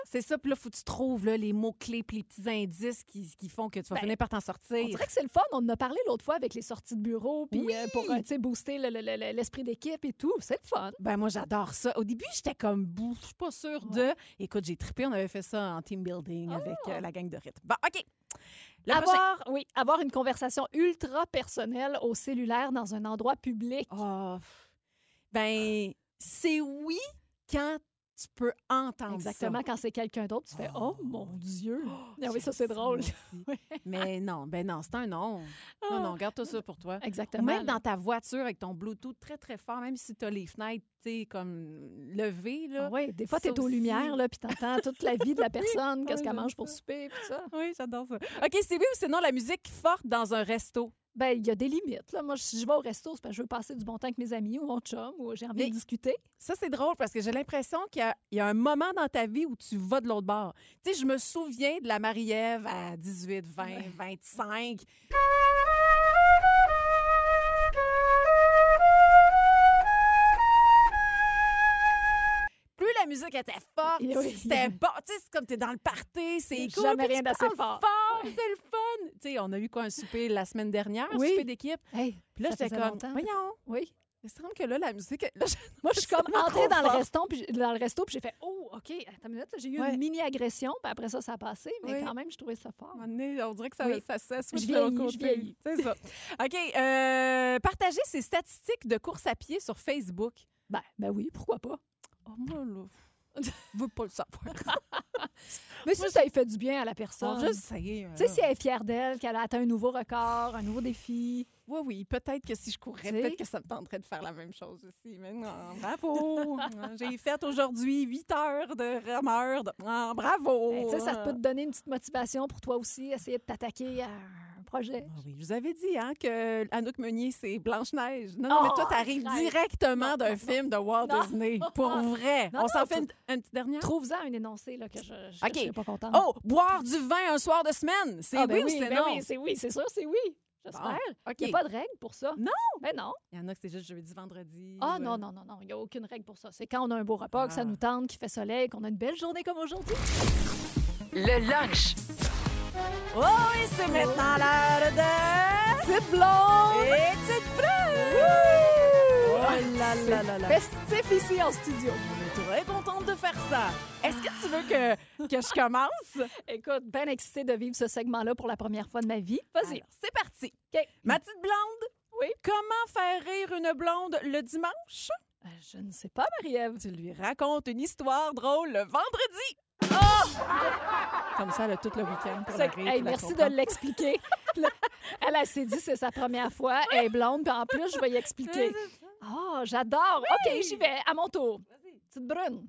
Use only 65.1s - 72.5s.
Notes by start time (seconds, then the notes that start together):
65.12 C#5
65.65 D#5
66.13 F5
66.41 F#5
66.66 D#5
67.74 C#5
68.25 D#5
68.78 F5
69.30 F#5
69.83 G#5
70.37 A#5
70.91 G#5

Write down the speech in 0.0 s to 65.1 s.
C'est ça. Puis là, faut que tu trouves là, les mots-clés puis les petits indices qui, qui font que tu vas Ben, finir par t'en sortir. On dirait que c'est le fun. On en a parlé l'autre fois avec les sorties de bureau, puis Oui. euh, pour euh, booster le- le- le- l'esprit d'équipe et tout. C'est le fun. Ben moi, j'adore ça. Au début, j'étais comme, je suis pas sûre de... Écoute, j'ai trippé. On avait fait ça en team building avec euh, la gang de rythme. Bon, OK. Le prochain. avoir, oui, avoir une conversation ultra personnelle au cellulaire dans un endroit public. Oh. Ben, c'est oui quand tu peux entendre Exactement, ça. quand c'est quelqu'un d'autre, tu fais Oh mon Dieu! Ah oui, ça, c'est drôle. Mais non, ben non, c'est un non. Non, non, garde-toi ça pour toi. Ou Exactement. même dans ta voiture avec ton Bluetooth très, très fort, même si tu as les fenêtres, comme levées, là. oui, des fois, tu es aux lumières, là, puis t'entends toute la vie de la personne, qu'est-ce oui, qu'elle mange pour souper, puis ça. Oui, j'adore ça. OK, c'est oui ou c'est non la musique forte dans un resto? Ben, il y a des limites. Là. Moi, si je vais au resto, c'est parce que je veux passer du bon temps avec mes amis ou mon chum, ou j'ai envie Mais- de discuter. Ça, c'est drôle parce que j'ai l'impression qu'il y a, il y a un moment dans ta vie où tu vas de l'autre bord. Tu sais, je me souviens de la Marie-Ève à 18, 20, 25.